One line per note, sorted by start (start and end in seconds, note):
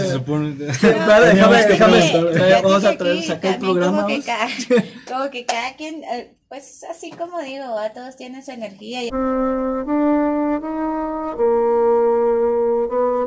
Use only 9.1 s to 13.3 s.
9.10 9.85 C4
9.85 10.61 D4
10.61 11.36 D#4
11.37 12.88 A#3
12.88 13.26 B3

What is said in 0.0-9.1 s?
Se supone. Vale, déjame, déjame. Vamos a traer, sacar el programa. Como que, cada, como que cada quien, eh, pues así como digo, a todos tienen su energía y